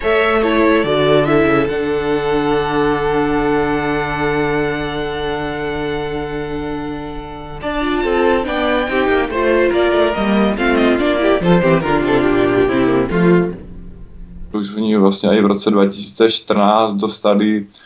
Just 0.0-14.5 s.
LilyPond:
<<
  \new Staff \with { instrumentName = "violin" } { \time 4/4 \tempo 4 = 142 e''4 cis''4 d''4 e''4 | fis''1~ | fis''1~ | fis''1~ |
fis''2 a''2 | g''2 c''4 d''4 | dis''4 f''8 dis''8 d''4 c''4 | ais'8 a'8 g'2 f'4 | }
  \new Staff \with { instrumentName = "violin" } { \time 4/4 cis''4 a'2.~ | a'1~ | a'1~ | a'1~ |
a'2 d''4 a'4 | d''4 g'4 c''4 ais'4~ | ais'4 f'4. g'8 a'8 g'8 | f'2 e'4 f'4 | }
  \new Staff \with { instrumentName = "viola" } { \time 4/4 a'4 e'4 fis'4 e'4 | d'1~ | d'1~ | d'1~ |
d'2~ d'8 f'4. | d'4 dis'4 f'2 | ais4 c'4 d'8 e'8 f'8 c'8 | d'2 c'8 ais8 a4 | }
  \new Staff \with { instrumentName = "cello" } { \time 4/4 a2 d4. cis8 | d1~ | d1~ | d1~ |
d2 d'4 c'4 | b4 c'8 ais8 a4 ais8 a8 | g4 a4 ais4 f8 e8 | d8 c8 ais,4 c4 f4 | }
>>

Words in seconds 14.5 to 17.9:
už oni vlastně i v roce 2014 dostali